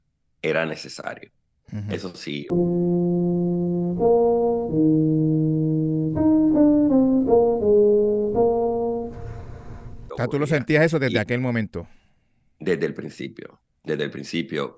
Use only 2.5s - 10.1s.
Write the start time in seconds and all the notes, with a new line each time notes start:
2.50 F3
3.99 A#3
4.69 D#3
6.16 D#4
6.54 D4
6.89 C4
7.27 A#3
7.60 G#3
8.34 A#3